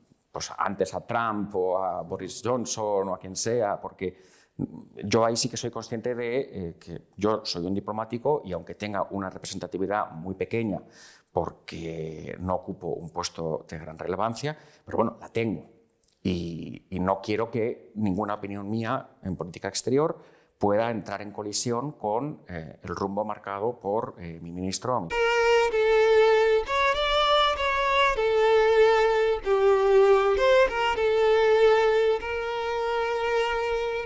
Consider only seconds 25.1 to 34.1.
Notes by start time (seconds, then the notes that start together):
25.10 A#4
25.71 A4
26.66 C#5
26.94 D5
27.57 C#5
28.16 A4
29.44 G4
30.37 C5
30.68 A#4
30.95 A4
32.20 A#4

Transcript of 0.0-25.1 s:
pues antes a Trump o a Boris Johnson o a quien sea, porque yo ahí sí que soy consciente de eh, que yo soy un diplomático y aunque tenga una representatividad muy pequeña, porque no ocupo un puesto de gran relevancia, pero bueno, la tengo. Y, no quiero que ninguna opinión mía en política exterior pueda entrar en colisión con eh, el rumbo marcado por eh, mi ministro o mi